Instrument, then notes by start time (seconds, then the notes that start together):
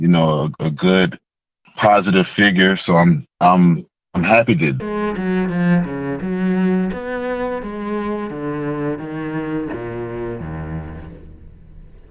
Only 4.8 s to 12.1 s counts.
cello
4.80 G#3
5.16 F#3
5.49 F3
5.84 C#3
6.20 F#3
6.92 B3
7.62 G#3
8.30 D3
8.98 D#3
9.72 A#2
10.40 D#2